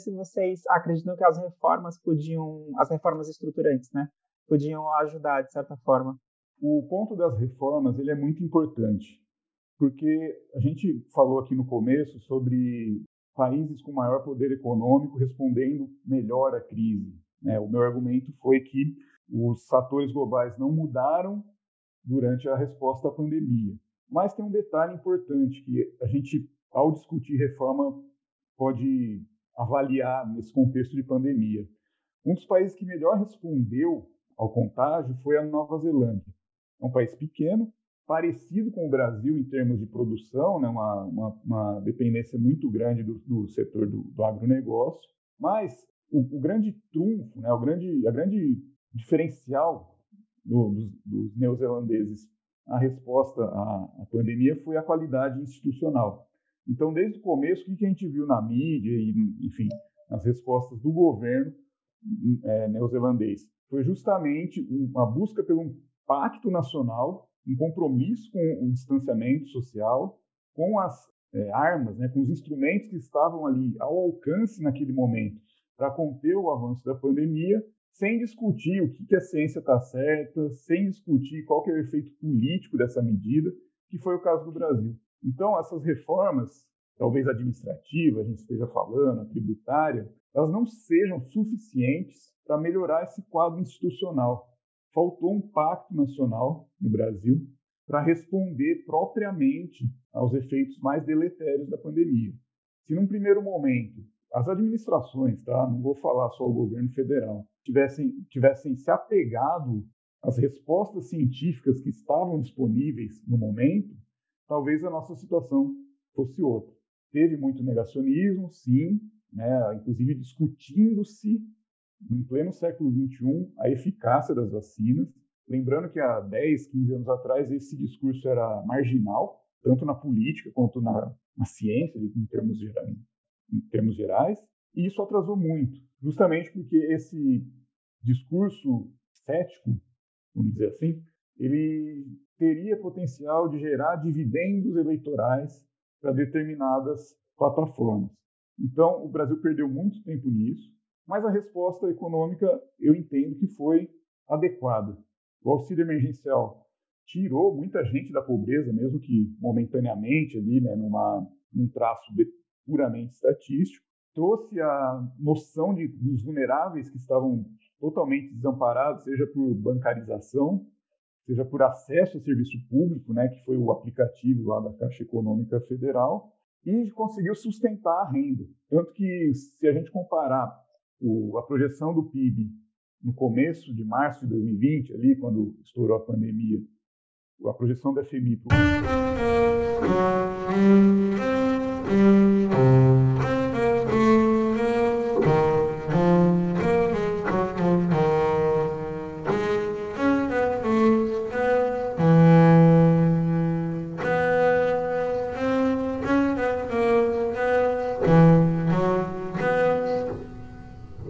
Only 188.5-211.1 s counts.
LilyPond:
\new Staff \with { instrumentName = "double bass" } { \time 4/4 \tempo 4 = 89 d'8 c'8 ais4 fis4 g4 | c'4 g4 c4 c'8 ais8 | a4 ais4 dis4 f4 | ais8 gis8 fis8 f8 dis2 |
gis4 cis'8 b8 a4 b4 | e2. b4~ | b4 c'4 cis'8 b8 ais4 | b4 e4 fis4 b4 | }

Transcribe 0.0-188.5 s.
se vocês acreditam que as reformas podiam, as reformas estruturantes, né, podiam ajudar de certa forma. O ponto das reformas ele é muito importante, porque a gente falou aqui no começo sobre países com maior poder econômico respondendo melhor à crise. Né? O meu argumento foi que os fatores globais não mudaram durante a resposta à pandemia. Mas tem um detalhe importante que a gente, ao discutir reforma pode avaliar nesse contexto de pandemia. Um dos países que melhor respondeu ao contágio foi a Nova Zelândia. É um país pequeno, parecido com o Brasil em termos de produção, né, uma, uma, uma dependência muito grande do, do setor do, do, agronegócio, mas o, o grande trunfo, né, o grande, a grande diferencial do, dos, dos neozelandeses à resposta à, à pandemia foi a qualidade institucional. Então, desde o começo, o que a gente viu na mídia e, enfim, nas respostas do governo é, neozelandês foi justamente uma busca pelo pacto nacional, um compromisso com o distanciamento social, com as é, armas, né, com os instrumentos que estavam ali ao alcance naquele momento para conter o avanço da pandemia, sem discutir o que, que a ciência está certa, sem discutir qual que é o efeito político dessa medida, que foi o caso do Brasil. Então, essas reformas, talvez administrativas, a gente esteja falando, a tributária, elas não sejam suficientes para melhorar esse quadro institucional. Faltou um pacto nacional no Brasil para responder propriamente aos efeitos mais deletérios da pandemia. Se num primeiro momento as administrações, tá, não vou falar só o governo federal, tivessem, tivessem se apegado às respostas científicas que estavam disponíveis no momento, talvez a nossa situação fosse outra. Teve muito negacionismo, sim, né, inclusive discutindo-se, em pleno século XXI, a eficácia das vacinas. Lembrando que há 10, 15 anos atrás esse discurso era marginal, tanto na política quanto na, na ciência, em termos, gerais, em termos gerais, e isso atrasou muito, justamente porque esse discurso cético, vamos dizer assim, ele teria potencial de gerar dividendos eleitorais para determinadas plataformas. Então, o Brasil perdeu muito tempo nisso, mas a resposta econômica eu entendo que foi adequada. O auxílio emergencial tirou muita gente da pobreza, mesmo que momentaneamente ali, né, numa, num traço puramente estatístico, trouxe a noção de, dos vulneráveis que estavam totalmente desamparados, seja por bancarização, seja por acesso a serviço público, né, que foi o aplicativo lá da Caixa Econômica Federal, e conseguiu sustentar a renda. Tanto que, se a gente comparar o, a projeção do PIB no começo de março de 2020, ali quando estourou a pandemia, a projeção da FMI para